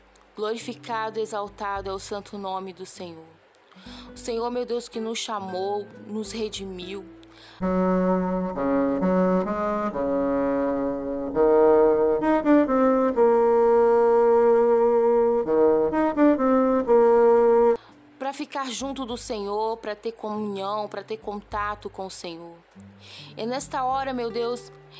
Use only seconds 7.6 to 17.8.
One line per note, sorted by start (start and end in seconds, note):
7.61 8.53 F#3
8.54 9.00 C#3
9.00 9.44 F#3
9.44 9.91 G#3
9.92 11.30 C#3
11.33 12.20 D#3
12.20 12.43 D#4
12.43 12.66 D4
12.66 13.12 C4
13.15 15.45 A#3
15.45 15.90 D#3
15.90 16.13 D#4
16.15 16.37 D4
16.37 16.83 C4
16.86 17.76 A#3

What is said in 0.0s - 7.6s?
glorificado, exaltado é o santo nome do Senhor. O Senhor, meu Deus, que nos chamou, nos redimiu,